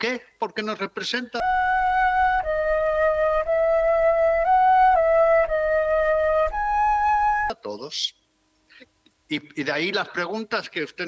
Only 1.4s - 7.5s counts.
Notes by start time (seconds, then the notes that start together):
1.40 F#5
2.42 D#5
3.45 E5
4.44 F#5
4.95 E5
5.47 D#5
6.51 G#5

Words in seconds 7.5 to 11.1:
a todos. Y, de ahí las preguntas que usted